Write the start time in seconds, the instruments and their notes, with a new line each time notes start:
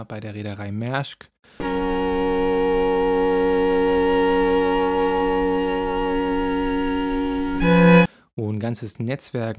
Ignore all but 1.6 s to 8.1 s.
1.60 cello F#3, viola C#4, violin A#4 F#5
7.60 cello F3, violin B4 G#5